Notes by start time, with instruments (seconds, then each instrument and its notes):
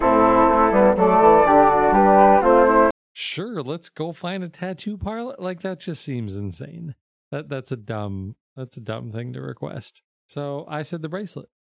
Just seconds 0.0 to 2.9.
0.00 bassoon A2, trombone C4, flute E4 A4
0.49 bassoon A3
0.71 bassoon G3, trombone B3
0.95 bassoon F#3, trombone A3, flute A4 D5
1.20 bassoon E3
1.44 bassoon D3, trombone D4, flute G4
1.69 flute F#4
1.90 bassoon G3, flute G4 B4
2.41 bassoon A3, trombone C4, flute F4 C5
2.68 flute E4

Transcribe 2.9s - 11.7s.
sure, let's go find a tattoo parlor. Like that just seems insane. That that's a dumb that's a dumb thing to request. So I said the bracelet.